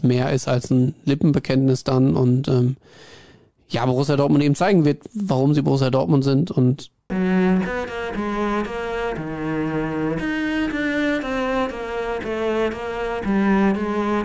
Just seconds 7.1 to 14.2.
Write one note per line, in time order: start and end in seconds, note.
7.10 7.61 F#3
7.66 7.87 B3
7.87 8.13 A#3
8.15 8.65 G#3
8.65 9.15 A#3
9.16 10.18 D#3
10.19 10.70 D#4
10.71 11.21 D4
11.21 11.69 C4
11.69 12.20 A#3
12.23 12.72 A3
12.72 13.22 A#3
13.24 13.75 G3
13.75 14.25 G#3